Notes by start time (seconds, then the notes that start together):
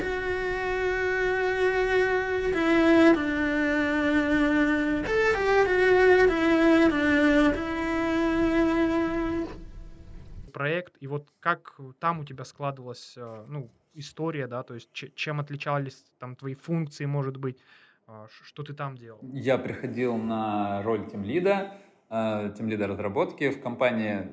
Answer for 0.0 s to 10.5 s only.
0.00 F#4
2.53 E4
3.14 D4
5.06 A4
5.34 G4
5.66 F#4
6.28 E4
6.90 D4
7.54 E4